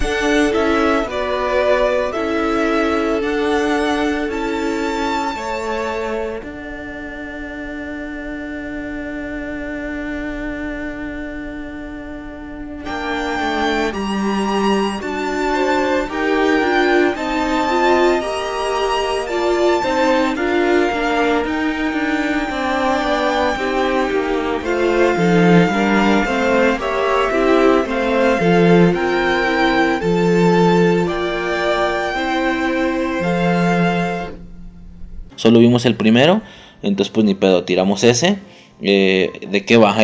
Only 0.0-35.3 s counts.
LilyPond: <<
  \new Staff \with { instrumentName = "violin" } { \time 4/4 \tempo 4 = 56 fis''8 e''8 d''4 e''4 fis''4 | a''2 fis''2~ | fis''1 | g''4 ais''4 a''4 g''4 |
a''4 ais''4 a''4 f''4 | g''2. f''4~ | f''4 e''4 f''4 g''4 | a''4 g''2 f''4 | }
  \new Staff \with { instrumentName = "violin" } { \time 4/4 a'4 b'4 a'2~ | a'4 cis''4 d''2~ | d''1~ | d''2~ d''8 c''8 ais'4 |
dis''2 d''8 c''8 ais'4~ | ais'4 d''4 g'4 c''8 a'8 | ais'8 c''8 cis''8 g'8 c''8 a'8 ais'4 | a'4 d''4 c''2 | }
  \new Staff \with { instrumentName = "viola" } { \time 4/4 d'8 e'8 fis'4 e'4 d'4 | e'4 a'2.~ | a'1 | d'4 g'4 fis'4 g'8 f'8 |
dis'8 f'8 g'4 f'8 dis'8 f'8 d'8 | dis'4 d'4 dis'4 f'8 dis'8 | d'8 c'8 g'8 e'8 c'8 f'4 e'8 | f'2 e'4 a'4 | }
  \new Staff \with { instrumentName = "cello" } { \time 4/4 d'8 cis'8 b4 cis'4 d'4 | cis'4 a4 d'2~ | d'1 | ais8 a8 g4 d'4 dis'8 d'8 |
c'4 ais4. c'8 d'8 ais8 | dis'8 d'8 c'8 b8 c'8 ais8 a8 f8 | g8 a8 ais8 c'8 a8 f8 c'4 | f4 ais4 c'4 f4 | }
>>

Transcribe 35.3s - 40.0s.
Solo vimos el primero, entonces pues ni pedo, tiramos ese. Eh, ¿De qué va?